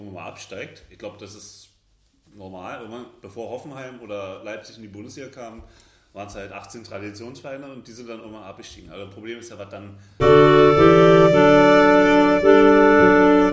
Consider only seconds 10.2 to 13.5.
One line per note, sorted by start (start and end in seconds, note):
10.20 10.76 D3
10.20 10.73 F#4
10.20 11.31 A4
10.20 13.52 D5
10.76 11.31 E3
10.76 11.30 G4
11.30 12.41 F#3
11.30 12.41 D4
11.30 12.42 A4
12.41 12.97 G3
12.41 13.52 D4
12.41 13.52 A4
12.99 13.52 F#3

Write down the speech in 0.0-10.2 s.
irgendwann mal absteigt. Ich glaube, das ist normal. Irgendwann, bevor Hoffenheim oder Leipzig in die Bundesliga kamen, waren es halt 18 Traditionsvereine und die sind dann irgendwann abgestiegen. Aber das Problem ist ja, was dann